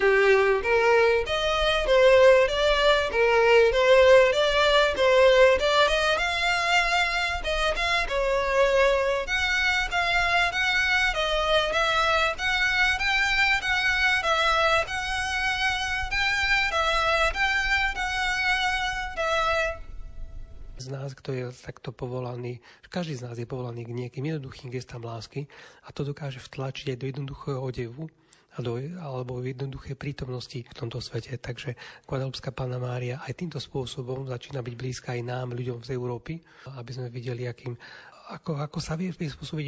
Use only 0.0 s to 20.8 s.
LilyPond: \new Staff \with { instrumentName = "violin" } { \time 4/4 \tempo 4 = 97 g'4 ais'4 dis''4 c''4 | d''4 ais'4 c''4 d''4 | c''4 d''8 dis''8 f''2 | dis''8 f''8 cis''2 fis''4 |
f''4 fis''4 dis''4 e''4 | fis''4 g''4 fis''4 e''4 | fis''2 g''4 e''4 | g''4 fis''2 e''4 | }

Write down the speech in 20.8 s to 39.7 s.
z nás, kto je takto povolaný, každý z nás je povolaný k nejakým jednoduchým gestám lásky a to dokáže vtlačiť aj do jednoduchého odevu a do, alebo v jednoduché prítomnosti v tomto svete. Takže Guadalupská Pána Mária aj týmto spôsobom začína byť blízka aj nám, ľuďom z Európy, aby sme videli, akým, ako, ako sa vie prispôsobiť